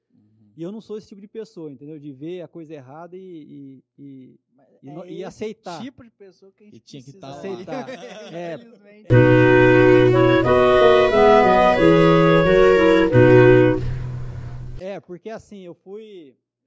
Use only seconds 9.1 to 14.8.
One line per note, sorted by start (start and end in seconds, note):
9.10 10.43 B2
9.10 10.10 D#4
9.10 10.43 F#4
9.10 10.10 B4
10.11 10.44 E4
10.11 10.43 C#5
10.43 10.78 B3
10.43 11.11 F#4
10.43 12.44 B4
10.43 11.09 D#5
10.79 11.10 A#3
11.10 11.43 G#3
11.10 11.78 B3
11.10 11.43 E5
11.43 11.76 F#3
11.43 11.75 D#5
11.75 12.45 E3
11.75 12.44 G#4
11.75 13.08 C#5
12.44 13.12 F#3
12.44 12.75 F#4
12.44 13.12 A#4
12.75 13.09 E4
13.09 13.79 B2
13.09 13.77 D#4
13.09 13.79 F#4
13.09 13.76 B4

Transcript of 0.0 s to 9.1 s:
Uhum. E eu não sou esse tipo de pessoa, entendeu? De ver a coisa errada e, e, e- E é e aceitar. tipo de pessoa que a gente E tinha que precisa tá lá. Aceitar. É, Infelizmente.